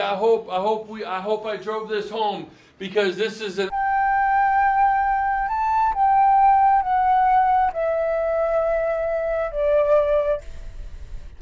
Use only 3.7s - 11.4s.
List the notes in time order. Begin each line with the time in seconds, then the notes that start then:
3.70 G5
5.48 A5
5.93 G5
6.81 F#5
7.72 E5
9.51 D5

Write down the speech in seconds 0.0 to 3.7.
I hope I hope we I hope I drove this home because this is an